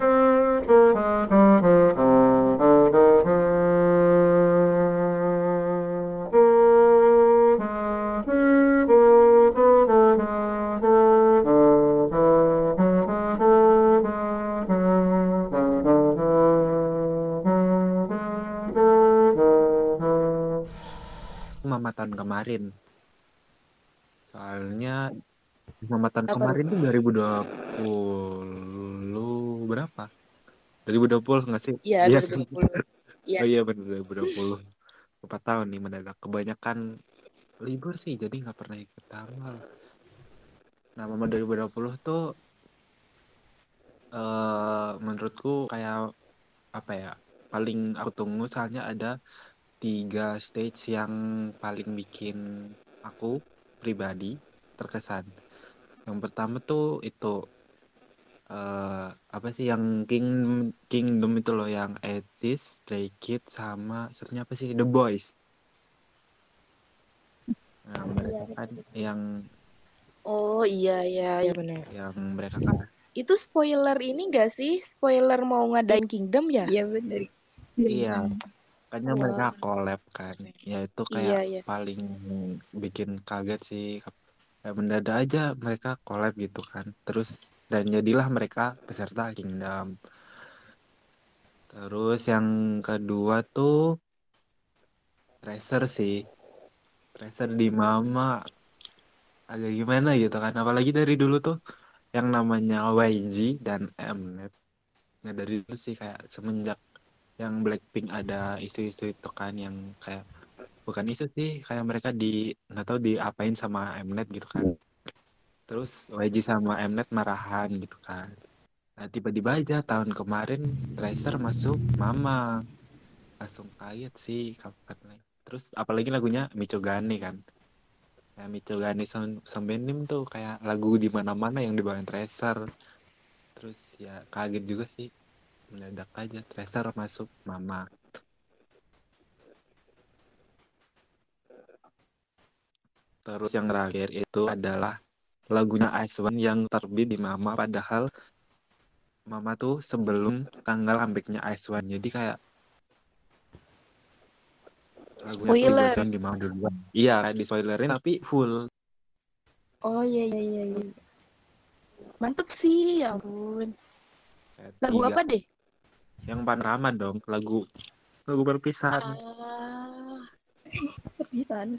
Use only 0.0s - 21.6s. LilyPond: \new Staff \with { instrumentName = "bassoon" } { \time 4/4 \tempo 4 = 93 c'4 ais8 gis8 g8 f8 c4 | d8 dis8 f2.~ | f4.~ f16 ais2 gis16~ | gis8. cis'4 ais4 b8 a8 gis16~ |
gis8. a4 d4 e4 fis16~ | fis16 gis8 a4 gis4 fis4~ fis16 | cis8 d8 e2 fis4 | gis4 a4 dis4 e4 | }